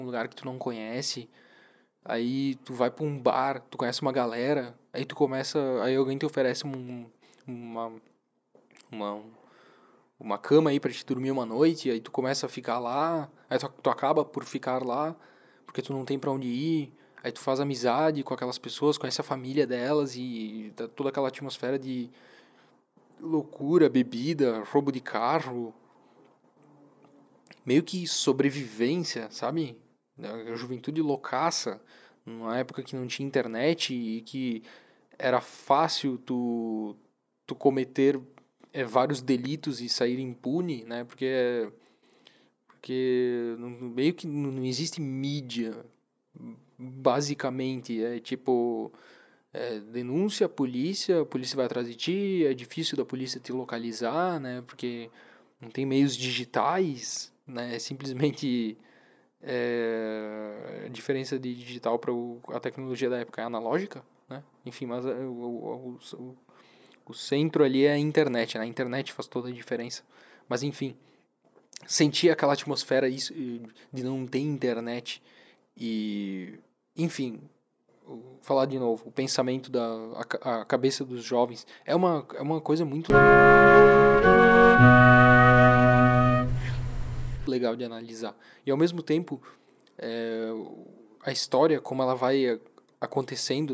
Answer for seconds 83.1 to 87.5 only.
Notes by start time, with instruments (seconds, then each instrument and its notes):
83.10 tuba C#3, viola G#3, oboe F4, flute C#5
84.22 tuba F#3, viola A#3, oboe F#4
84.78 tuba B2, viola B3, flute D#5